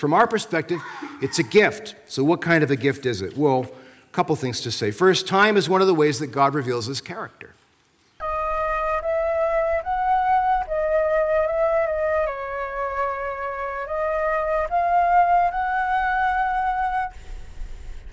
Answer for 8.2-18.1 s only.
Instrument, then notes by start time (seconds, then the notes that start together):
flute
8.20 D#5
9.01 E5
9.83 F#5
10.67 D#5
11.47 E5
11.86 D#5
12.26 C#5
13.86 D#5
14.69 F5
15.50 F#5